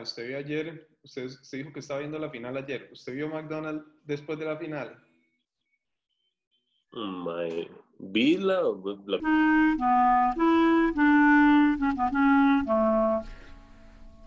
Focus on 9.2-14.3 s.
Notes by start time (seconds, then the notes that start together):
9.20 D#4
9.76 B3
10.35 E4
10.94 D4
11.78 C#4
11.95 B3
12.10 C#4
12.64 A3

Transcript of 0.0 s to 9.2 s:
usted vio ayer, usted, usted dijo que estaba viendo la final ayer. ¿Usted vio McDonald's después de la final? Mm, mae, vi la, la